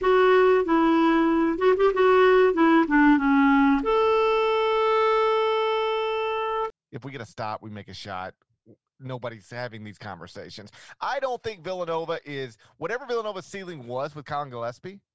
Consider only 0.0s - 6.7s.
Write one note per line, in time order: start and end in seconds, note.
0.01 0.64 F#4
0.64 1.58 E4
1.58 1.74 F#4
1.76 1.92 G4
1.93 2.53 F#4
2.53 2.85 E4
2.87 3.17 D4
3.17 3.81 C#4
3.83 6.70 A4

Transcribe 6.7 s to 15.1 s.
If we get a stop, we make a shot. Nobody's having these conversations. I don't think Villanova is whatever Villanova's ceiling was with Collin Gillespie.